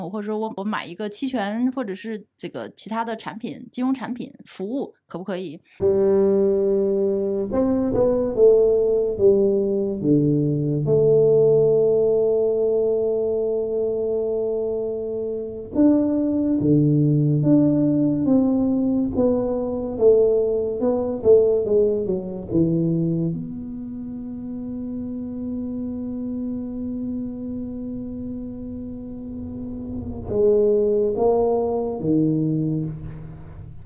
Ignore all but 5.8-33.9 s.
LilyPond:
\new Staff \with { instrumentName = "tuba" } { \time 4/4 \tempo 4 = 71 g2 c'8 b8 a4 | g4 d4 a2~ | a2.~ a8. d'16~ | d'8. d4 d'4 c'4 b16~ |
b8. a4 b8 a8 gis8 fis8 e16~ | e8. b2.~ b16~ | b1~ | b4 gis4 ais4 dis4 | }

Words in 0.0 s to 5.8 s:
我或者说我我买一个期权或者是这个其他的产品、金融产品服务可不可以？